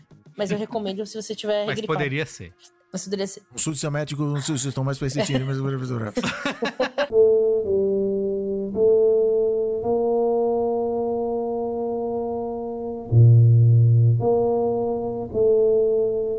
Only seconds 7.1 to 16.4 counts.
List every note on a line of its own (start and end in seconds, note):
7.10 7.64 A3
7.64 8.73 G3
8.74 9.82 A3
9.82 13.09 A#3
13.10 14.20 A#2
14.20 15.29 A#3
15.32 16.38 A3